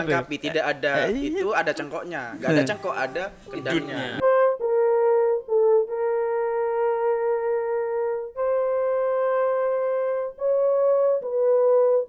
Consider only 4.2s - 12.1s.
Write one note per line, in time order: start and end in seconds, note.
4.20 4.59 C5
4.60 5.44 A#4
5.48 5.88 A4
5.88 8.35 A#4
8.35 10.34 C5
10.38 11.21 C#5
11.21 12.05 B4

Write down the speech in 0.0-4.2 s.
melengkapi, tidak ada itu ada cengkoknya, nggak ada cengkok ada kendangnya.